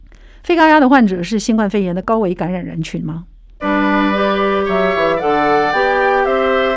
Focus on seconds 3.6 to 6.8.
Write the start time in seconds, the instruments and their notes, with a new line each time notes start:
3.60 bassoon G3, clarinet D4, oboe B4, flute D5
4.13 clarinet G4
4.65 bassoon F#3, oboe C#5, flute E5
4.95 bassoon E3
5.16 bassoon D3, clarinet A4, oboe D5, flute F#5
5.72 bassoon B3, clarinet G4, flute G5
6.25 bassoon C4, oboe C5, flute E5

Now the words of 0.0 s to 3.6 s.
肺高压的患者是新冠肺炎的高危感染人群吗？